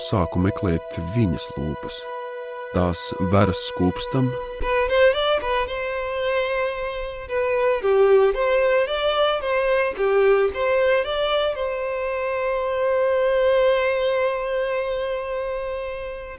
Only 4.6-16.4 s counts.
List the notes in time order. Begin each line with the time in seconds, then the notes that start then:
4.62 B4
4.88 C5
5.13 D5
5.41 B4
5.67 C5
7.28 B4
7.82 G4
8.34 C5
8.87 D5
9.40 C5
9.97 G4
10.53 C5
11.04 D5
11.55 C5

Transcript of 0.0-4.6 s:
sāku meklēt viņas lūpas. Tās veras skūpstam,